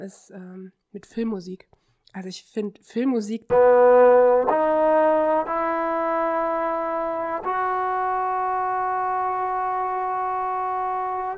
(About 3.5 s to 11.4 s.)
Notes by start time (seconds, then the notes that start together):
3.50 B3
4.49 D#4
5.45 E4
7.44 F#4